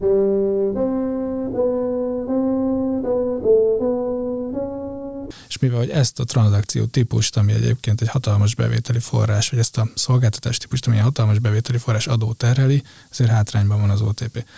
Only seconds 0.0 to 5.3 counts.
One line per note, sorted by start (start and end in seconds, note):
0.00 0.75 G3
0.75 1.51 C4
1.53 2.27 B3
2.27 3.03 C4
3.03 3.41 B3
3.42 3.79 A3
3.79 4.52 B3
4.52 5.28 C#4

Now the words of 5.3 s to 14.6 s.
és mivel hogy ezt a tranzakció típust, ami egyébként egy hatalmas bevételi forrás, vagy ezt a szolgáltatás típust, ami egy hatalmas bevételi forrás adó terheli, ezért hátrányban van az OTP.